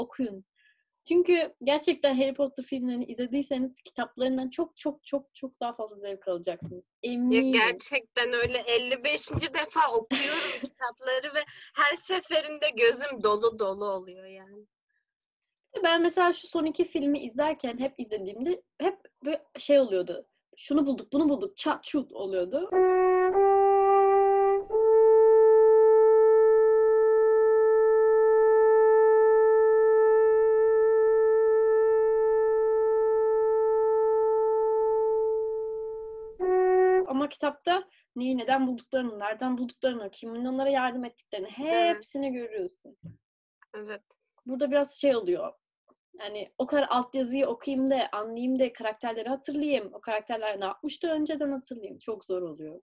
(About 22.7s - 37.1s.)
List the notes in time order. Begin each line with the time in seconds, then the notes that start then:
22.72 F#4
23.33 G4
24.70 A4
36.39 F#4